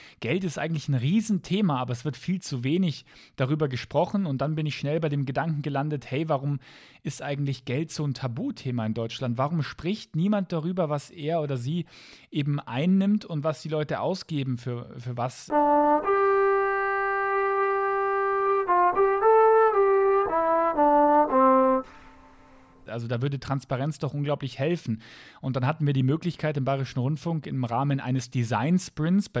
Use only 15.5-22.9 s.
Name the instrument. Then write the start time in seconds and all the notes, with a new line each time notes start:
trombone
15.50 D4
16.04 G4
18.67 F4
18.95 G4
19.21 A4
19.73 G4
20.28 E4
20.75 D4
21.30 C4